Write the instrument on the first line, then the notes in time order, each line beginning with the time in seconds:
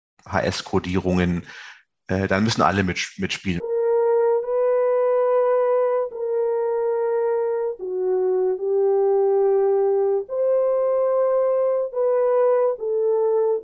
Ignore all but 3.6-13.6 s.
horn
3.60 A#4
4.43 B4
6.11 A#4
7.79 F#4
8.58 G4
10.28 C5
11.92 B4
12.78 A4